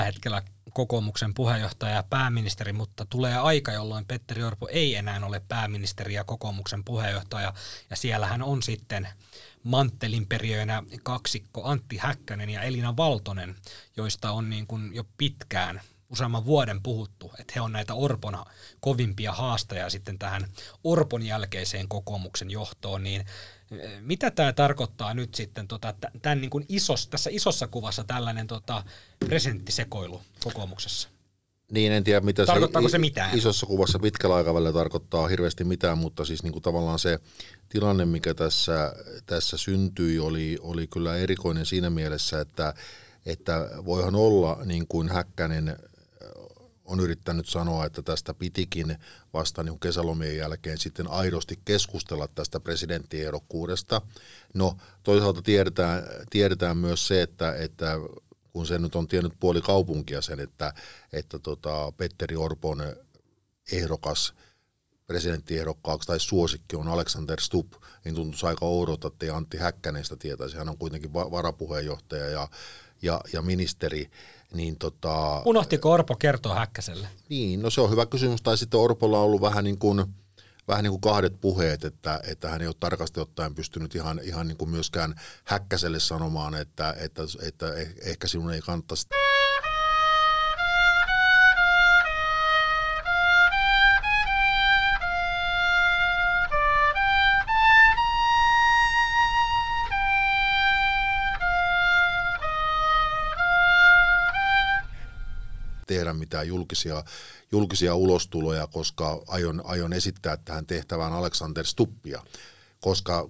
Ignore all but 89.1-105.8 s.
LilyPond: \new Staff \with { instrumentName = "oboe" } { \time 4/4 \tempo 4 = 122 cis''4 dis''2 f''4 | fis''4 f''4 dis''2 | f''4 g''4 gis''8 g''4. | f''2. d''4 |
g''4 a''4 ais''2~ | ais''2 g''2~ | g''4 f''2 dis''4~ | dis''4 f''2 g''4 | }